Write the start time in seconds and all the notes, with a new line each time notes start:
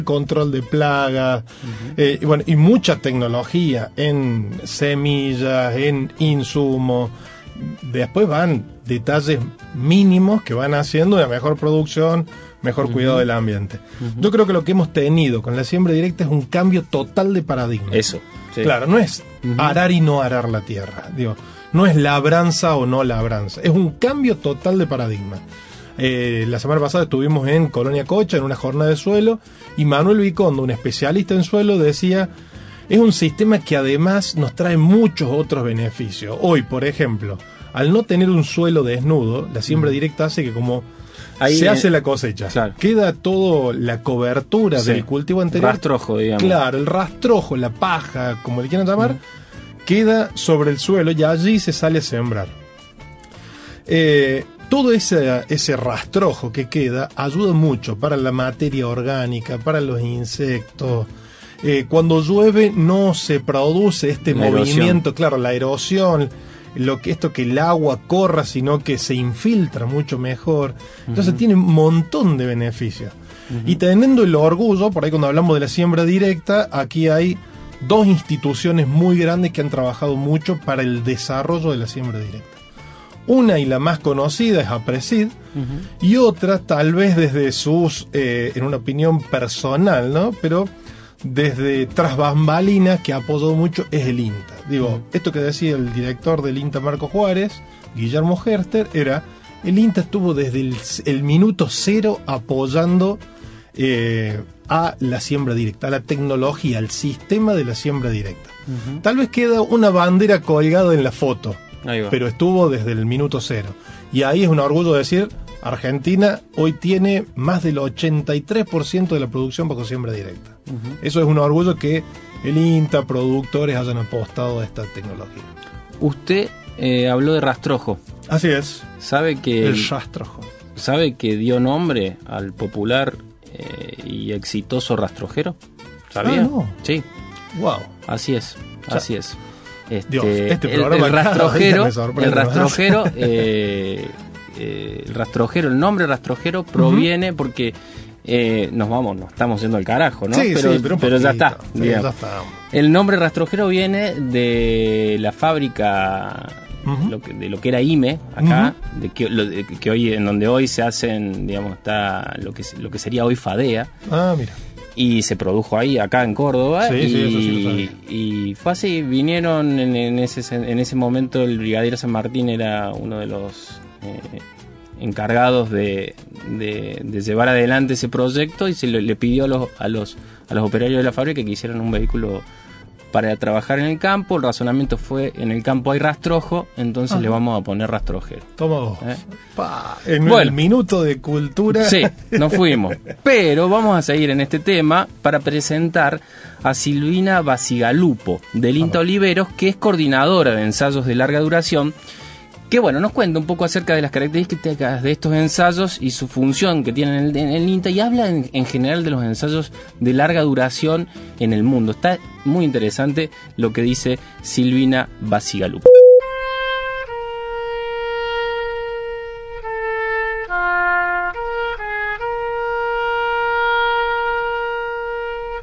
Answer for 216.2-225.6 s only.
216.20 C5
217.07 A#4
219.62 A4
220.47 F4
221.34 A#4
221.78 G#4
222.19 A#4